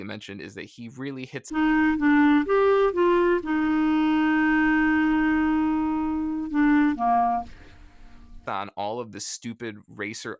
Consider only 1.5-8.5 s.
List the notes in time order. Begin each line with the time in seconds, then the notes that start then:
1.50 D#4
1.97 D4
2.45 G4
2.93 F4
3.43 D#4
6.50 D4
6.95 A#3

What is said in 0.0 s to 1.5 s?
mention is that he really hits